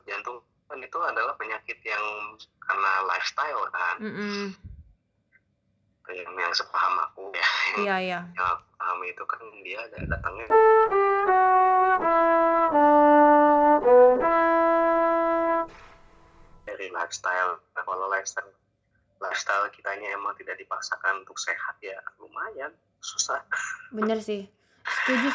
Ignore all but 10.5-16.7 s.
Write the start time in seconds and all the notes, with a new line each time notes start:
10.50 A4
10.91 G4
11.26 F#4
12.00 E4
12.71 D4
13.83 B3
14.21 E4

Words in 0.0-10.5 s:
jantung kan itu adalah penyakit yang karena lifestyle kan. Mm -mm. yang yang sepaham aku ya. Iya iya. Yang aku pahami itu kan dia datangnya